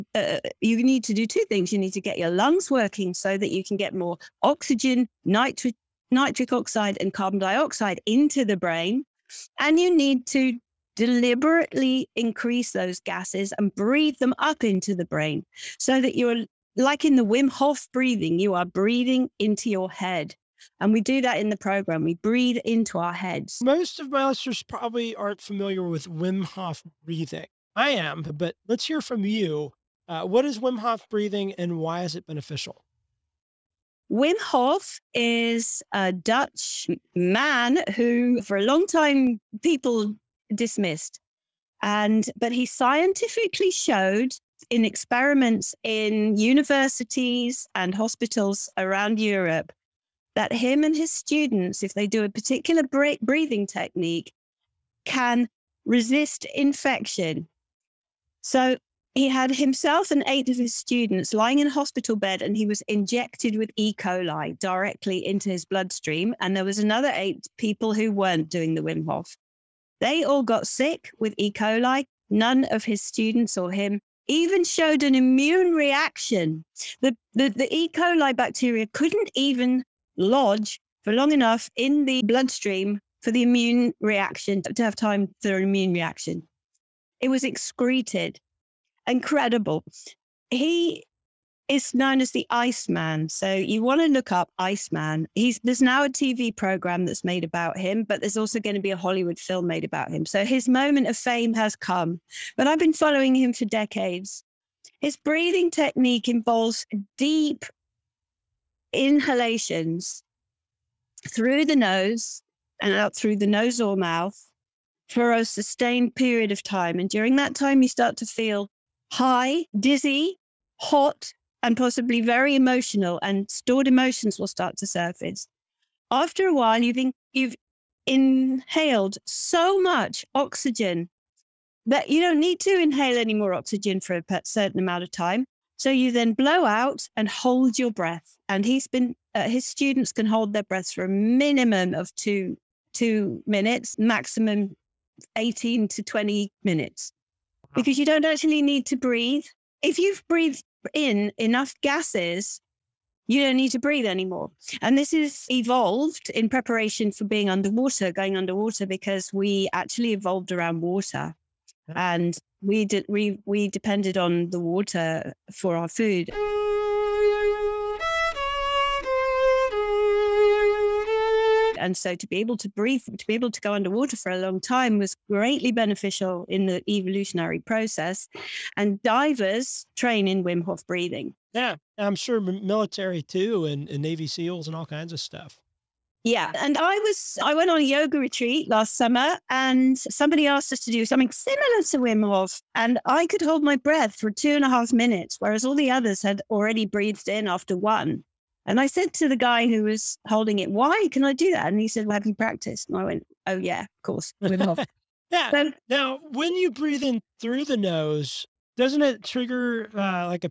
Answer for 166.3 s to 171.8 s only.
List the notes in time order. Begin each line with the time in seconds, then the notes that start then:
166.32 G#4
167.99 E5
168.34 C#5
169.03 C5
169.70 G#4
171.05 A4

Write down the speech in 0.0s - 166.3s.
uh, you need to do two things. You need to get your lungs working so that you can get more oxygen, nitric, nitric oxide, and carbon dioxide into the brain. And you need to deliberately increase those gases and breathe them up into the brain so that you're like in the Wim Hof breathing, you are breathing into your head. And we do that in the program. We breathe into our heads. Most of my listeners probably aren't familiar with Wim Hof breathing. I am, but let's hear from you. Uh, what is Wim Hof breathing and why is it beneficial? Wim Hof is a Dutch man who, for a long time, people dismissed. And, but he scientifically showed in experiments in universities and hospitals around Europe that him and his students, if they do a particular breathing technique, can resist infection so he had himself and eight of his students lying in a hospital bed and he was injected with E. coli directly into his bloodstream. And there was another eight people who weren't doing the Wim Hof. They all got sick with E. coli. None of his students or him even showed an immune reaction. The, the, the E. coli bacteria couldn't even lodge for long enough in the bloodstream for the immune reaction to have time for an immune reaction. It was excreted. Incredible. He is known as the Iceman. So you want to look up Iceman. He's there's now a TV program that's made about him, but there's also going to be a Hollywood film made about him. So his moment of fame has come. But I've been following him for decades. His breathing technique involves deep inhalations through the nose and out through the nose or mouth for a sustained period of time. And during that time, you start to feel high, dizzy, hot, and possibly very emotional, and stored emotions will start to surface. After a while, you think you've inhaled so much oxygen that you don't need to inhale any more oxygen for a certain amount of time. So you then blow out and hold your breath. And he's been, uh, his students can hold their breaths for a minimum of two, two minutes, maximum 18 to 20 minutes because you don't actually need to breathe. If you've breathed in enough gases, you don't need to breathe anymore. And this is evolved in preparation for being underwater, going underwater, because we actually evolved around water. And we did we we depended on the water for our food.